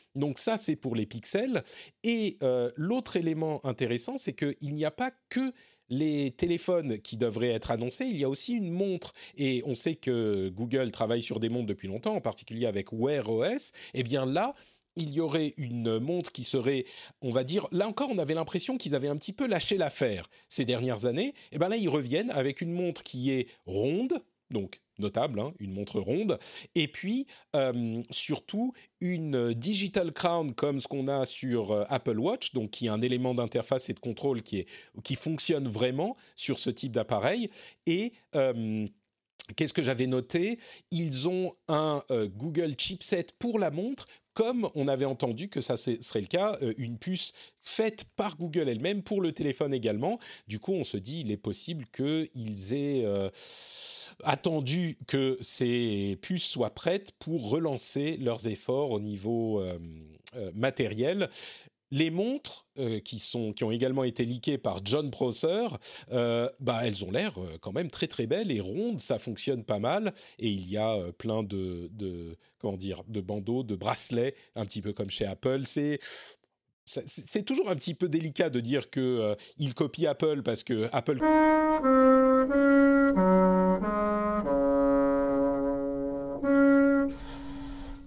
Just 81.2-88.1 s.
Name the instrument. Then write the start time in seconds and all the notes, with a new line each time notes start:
bassoon
81.20 D#4
81.81 C4
82.48 C#4
83.14 F#3
83.80 G#3
84.43 C#3
86.41 C#4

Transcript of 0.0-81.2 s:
Donc ça, c'est pour les pixels. Et euh, l'autre élément intéressant, c'est qu'il n'y a pas que les téléphones qui devraient être annoncés, il y a aussi une montre. Et on sait que Google travaille sur des montres depuis longtemps, en particulier avec Wear OS. Eh bien là, il y aurait une montre qui serait, on va dire, là encore, on avait l'impression qu'ils avaient un petit peu lâché l'affaire ces dernières années. Et eh bien là, ils reviennent avec une montre qui est ronde, donc notable, hein, une montre ronde, et puis euh, surtout une digital crown comme ce qu'on a sur euh, Apple Watch, donc qui est un élément d'interface et de contrôle qui, est, qui fonctionne vraiment sur ce type d'appareil, et euh, Qu'est-ce que j'avais noté? Ils ont un Google chipset pour la montre, comme on avait entendu que ça serait le cas, euh, une puce faite par Google elle-même pour le téléphone également. Du coup, on se dit, il est possible qu'ils aient euh, attendu que ces puces soient prêtes pour relancer leurs efforts au niveau euh, matériel. Les montres euh, qui, sont, qui ont également été leakées par John Prosser, euh, bah, elles ont l'air euh, quand même très très belles et rondes, ça fonctionne pas mal. Et il y a plein de, comment dire, de bandeaux, de bracelets, un petit peu comme chez Apple. C'est c'est toujours un petit peu délicat de dire que il copie Apple parce que Apple